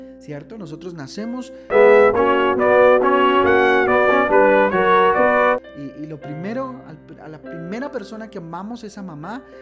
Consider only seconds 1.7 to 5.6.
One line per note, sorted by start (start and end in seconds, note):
1.70 2.12 G#3
1.70 2.13 B3
1.70 2.14 G#4
1.70 2.13 E5
2.12 2.55 A#3
2.12 2.57 C#4
2.12 4.29 F#4
2.12 2.57 C#5
2.55 3.41 B3
2.55 3.00 B3
2.55 3.02 D5
3.01 3.87 C#4
3.01 3.45 C#5
3.43 3.86 A#3
3.43 3.87 F#5
3.86 4.29 B3
3.86 4.08 B3
3.86 4.30 D5
4.10 4.28 C#4
4.28 4.71 G3
4.28 4.71 D4
4.28 4.72 B4
4.28 4.70 B4
4.70 5.14 F#3
4.70 5.58 F#4
4.70 5.16 A#4
4.70 5.13 C#5
5.14 5.58 B3
5.14 5.58 B4
5.14 5.57 D5